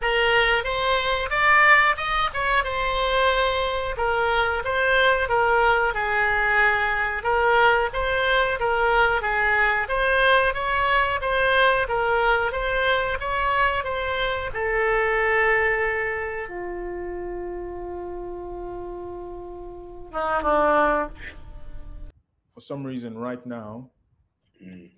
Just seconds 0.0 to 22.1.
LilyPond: \new Staff \with { instrumentName = "oboe" } { \time 4/4 \tempo 4 = 91 ais'4 c''4 d''4 dis''8 cis''8 | c''2 ais'4 c''4 | ais'4 gis'2 ais'4 | c''4 ais'4 gis'4 c''4 |
cis''4 c''4 ais'4 c''4 | cis''4 c''4 a'2~ | a'4 f'2.~ | f'2~ f'8 dis'8 d'4 | }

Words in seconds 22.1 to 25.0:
for some reason, right now, Mm.